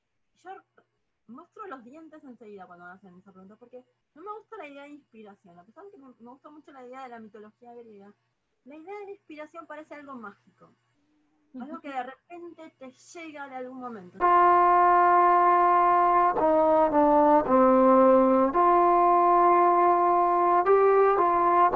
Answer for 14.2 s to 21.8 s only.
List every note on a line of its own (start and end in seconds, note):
14.20 16.34 F4
16.39 16.91 D#4
16.91 17.44 D4
17.46 18.52 C4
18.52 20.65 F4
20.65 21.17 G4
21.17 21.70 F4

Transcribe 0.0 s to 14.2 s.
Yo muestro los dientes enseguida cuando me hacen esa pregunta, porque no me gusta la idea de inspiración. A pesar de que me, gusta mucho la idea de la mitología griega, la idea de la inspiración parece algo mágico. Algo que de repente te llega de algún momento.